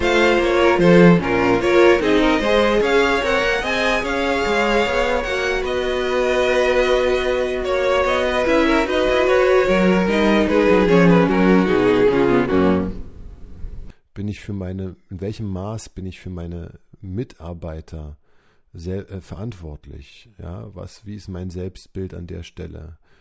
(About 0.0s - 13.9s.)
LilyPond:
<<
  \new Staff \with { instrumentName = "violin" } { \time 4/4 \tempo 4 = 149 f''4 cis''4 c''4 ais'4 | cis''4 dis''2 f''4 | fis''4 gis''4 f''2~ | f''4 fis''4 dis''2~ |
dis''2. cis''4 | dis''4 e''4 dis''4 cis''4~ | cis''4 dis''4 b'4 cis''8 b'8 | ais'4 gis'2 fis'4 | }
  \new Staff \with { instrumentName = "violin" } { \time 4/4 c''4. ais'8 a'4 f'4 | ais'4 gis'8 ais'8 c''4 cis''4~ | cis''4 dis''4 cis''2~ | cis''2 b'2~ |
b'2. cis''4~ | cis''8 b'4 ais'8 b'2 | ais'2 gis'2 | fis'2 f'4 cis'4 | }
  \new Staff \with { instrumentName = "viola" } { \time 4/4 f'2. cis'4 | f'4 dis'4 gis'2 | ais'4 gis'2.~ | gis'4 fis'2.~ |
fis'1~ | fis'4 e'4 fis'2~ | fis'4 dis'2 cis'4~ | cis'4 dis'4 cis'8 b8 ais4 | }
  \new Staff \with { instrumentName = "cello" } { \time 4/4 a4 ais4 f4 ais,4 | ais4 c'4 gis4 cis'4 | c'8 ais8 c'4 cis'4 gis4 | b4 ais4 b2~ |
b2. ais4 | b4 cis'4 dis'8 e'8 fis'4 | fis4 g4 gis8 fis8 f4 | fis4 b,4 cis4 fis,4 | }
>>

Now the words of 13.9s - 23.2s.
bin ich für meine, in welchem Maß bin ich für meine Mitarbeiter sehr, äh, verantwortlich? Ja, was, wie ist mein Selbstbild an der Stelle?